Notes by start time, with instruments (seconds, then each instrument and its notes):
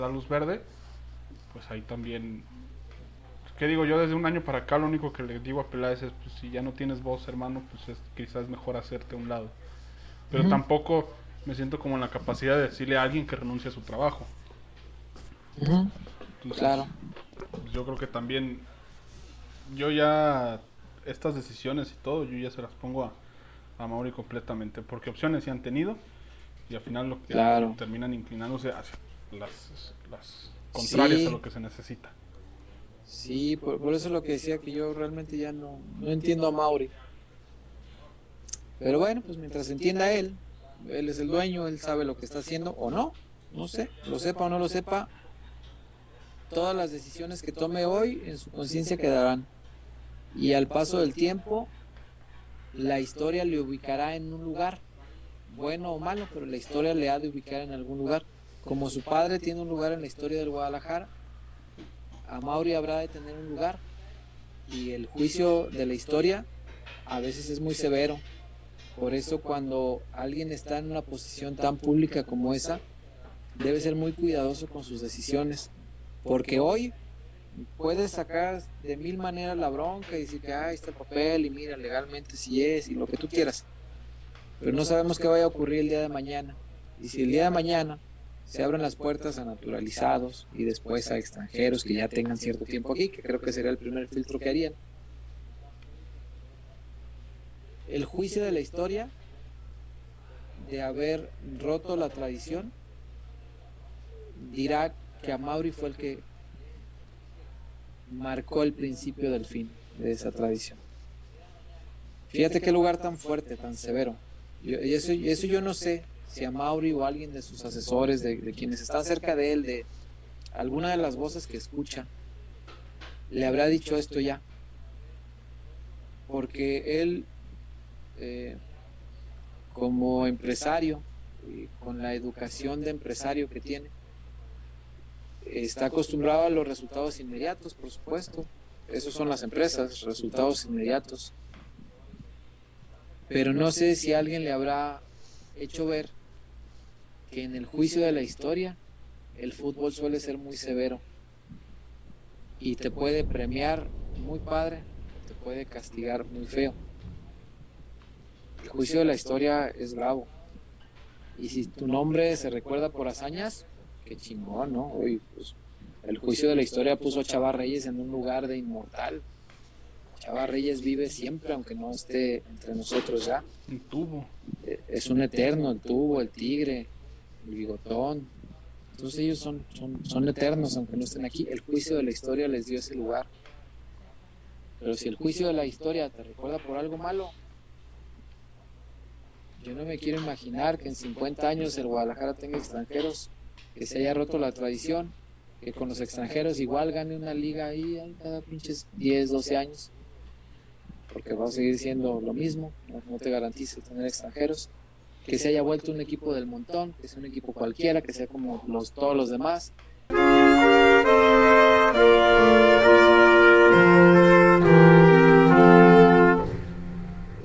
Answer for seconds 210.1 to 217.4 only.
210.10 double bass C#4, clarinet F4, trumpet G#4
210.16 violin F5
210.60 clarinet G4, trumpet A#4
211.02 double bass C4, clarinet A4, trumpet C5, violin D#5
211.91 double bass A#3, trumpet F4, clarinet A#4, violin D5
212.37 double bass A3
212.83 double bass A#3, clarinet F4, trumpet A#4
213.71 double bass F3, violin C5
214.14 trumpet A4
214.63 double bass E3, trumpet G4, violin A#4
215.08 clarinet C4
215.49 double bass F3, trumpet F4, violin A4